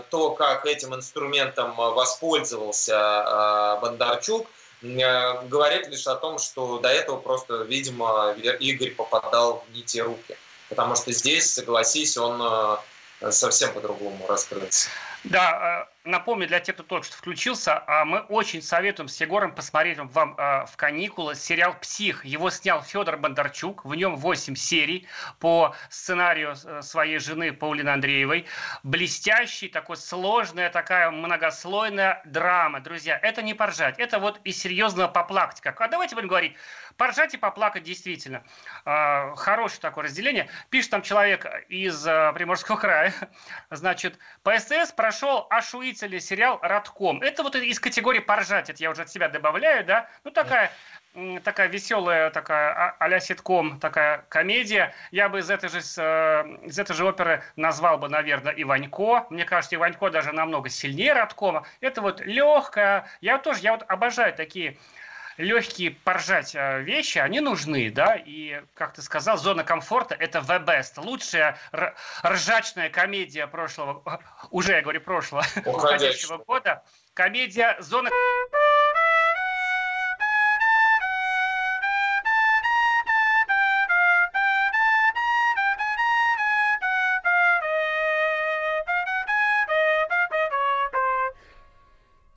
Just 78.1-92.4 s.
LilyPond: \new Staff \with { instrumentName = "trumpet" } { \time 4/4 \tempo 4 = 145 b'4 d''4 e''4 fis''4~ | fis''4 gis''4 a''4 fis''4~ | fis''4 g''4 a''4 ais''4 | a''4 g''4 f''4 g''4 |
a''4 ais''4 g''8 gis''8 ais''4 | gis''4 fis''4 f''4 dis''4~ | dis''2 f''8 fis''8 gis''4 | dis''4 f''8 dis''8 cis''4 c''4 | }